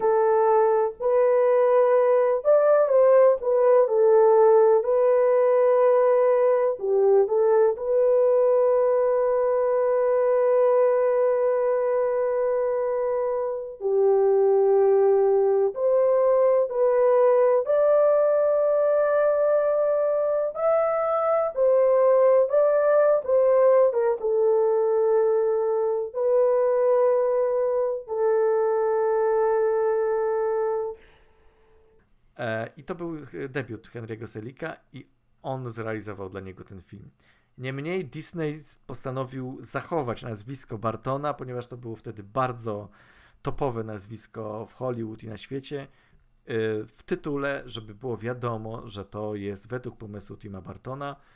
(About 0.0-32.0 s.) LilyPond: \new Staff \with { instrumentName = "horn" } { \time 4/4 \tempo 4 = 62 a'4 b'4. d''8 c''8 b'8 | a'4 b'2 g'8 a'8 | b'1~ | b'2~ b'16 g'4.~ g'16~ |
g'16 c''4 b'4 d''4.~ d''16~ | d''4~ d''16 e''4 c''4 d''8. | c''8. ais'16 a'2 b'4~ | b'4 a'2. | }